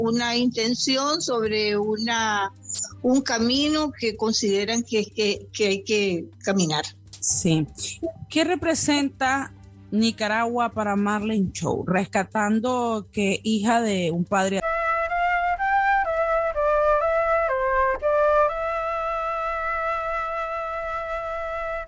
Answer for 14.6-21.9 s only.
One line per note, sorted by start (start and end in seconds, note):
14.61 15.08 E5
15.08 15.57 F5
15.58 16.04 G5
16.04 16.53 E5
16.54 17.00 D5
17.00 17.48 E5
17.48 17.96 C5
18.01 18.48 D5
18.48 21.87 E5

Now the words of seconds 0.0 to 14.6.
una intención, sobre una un camino que consideran que, que, hay que caminar. Sí. ¿Qué representa Nicaragua para Marlene Chow, rescatando que hija de un padre